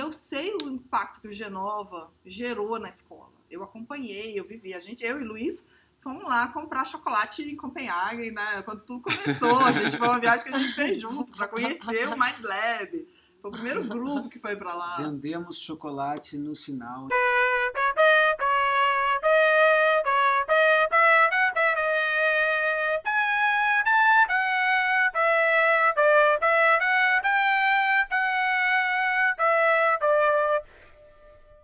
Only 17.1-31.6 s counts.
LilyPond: \new Staff \with { instrumentName = "trumpet" } { \time 4/4 \tempo 4 = 142 b'4. cis''8 dis''4 cis''4~ | cis''4 dis''2 cis''4 | dis''4 e''4 fis''8 e''8 dis''4~ | dis''2 gis''2 |
a''4 fis''2 e''4~ | e''4 d''4 e''4 fis''4 | g''2 fis''2~ | fis''4 e''4. d''4. | }